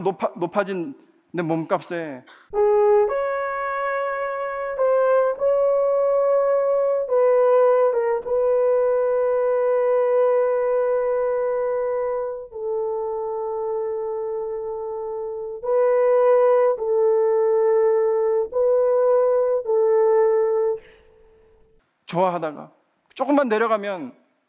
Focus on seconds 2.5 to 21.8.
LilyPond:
\new Staff \with { instrumentName = "horn" } { \time 4/4 \tempo 4 = 105 gis'4 cis''2. | c''4 cis''2. | b'4. ais'8 b'2~ | b'1~ |
b'4. a'2~ a'8~ | a'2. b'4~ | b'4 a'2. | b'2 a'2 | }